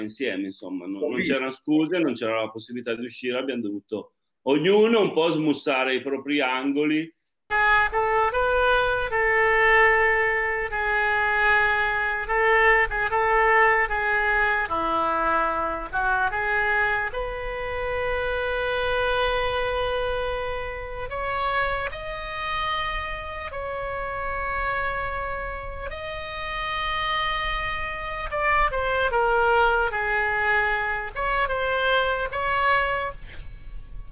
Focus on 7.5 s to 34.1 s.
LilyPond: \new Staff \with { instrumentName = "oboe" } { \time 4/4 \tempo 4 = 75 gis'8 a'8 b'4 a'2 | gis'2 a'8. gis'16 a'4 | gis'4 e'4. fis'8 gis'4 | b'1~ |
b'4 cis''4 dis''2 | cis''2. dis''4~ | dis''2 d''8 c''8 ais'4 | gis'4. cis''8 c''4 cis''4 | }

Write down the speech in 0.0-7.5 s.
insieme, insomma, non, non c'erano scuse, non c'era la possibilità di uscire, abbiamo dovuto ognuno un po' smussare i propri angoli